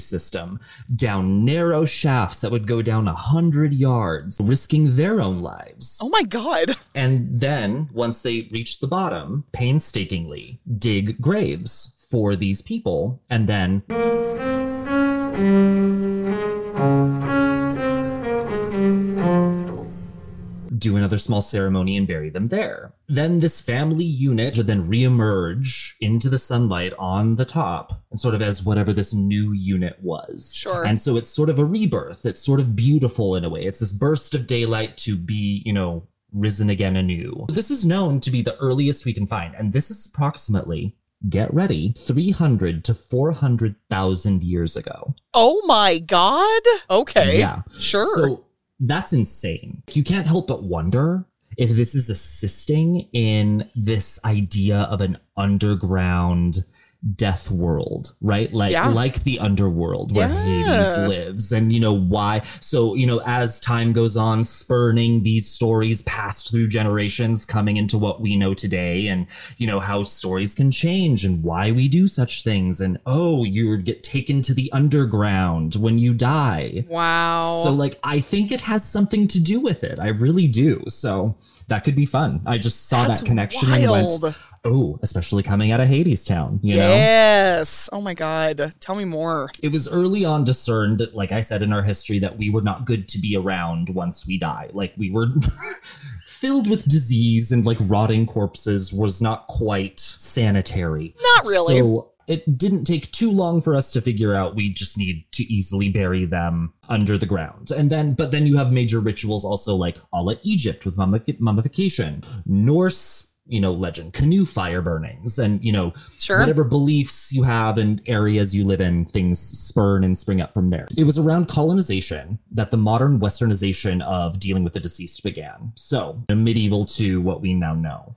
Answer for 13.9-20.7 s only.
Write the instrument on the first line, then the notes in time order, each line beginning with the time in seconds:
double bass
13.90 A#3
14.37 C4
14.85 C#4
15.35 G3
16.30 G#3
16.77 C#3
17.27 C#4
17.75 C4
18.22 A#3
18.49 G#3
18.72 G3
19.21 F3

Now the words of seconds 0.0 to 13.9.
system, down narrow shafts that would go down a hundred yards, risking their own lives. Oh my God. And then, once they reach the bottom, painstakingly dig graves for these people and then